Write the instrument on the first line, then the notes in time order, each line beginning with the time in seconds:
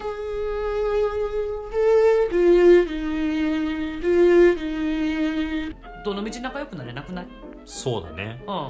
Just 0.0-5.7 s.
viola
0.00 G#4
1.71 A4
2.31 F4
2.86 D#4
4.02 F4
4.56 D#4